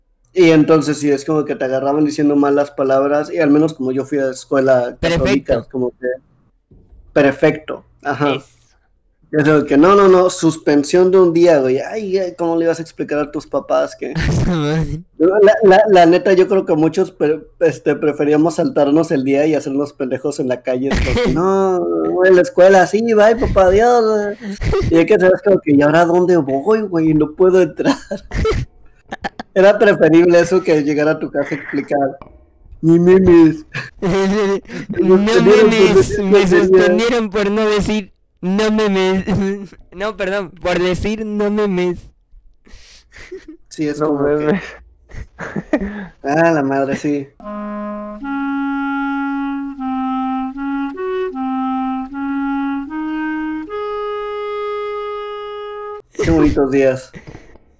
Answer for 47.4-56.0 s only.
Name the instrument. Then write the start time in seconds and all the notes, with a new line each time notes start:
clarinet
47.40 G#3
48.20 C#4
49.76 C4
50.53 C#4
50.93 F#4
51.30 C4
52.09 C#4
52.86 D#4
53.66 G#4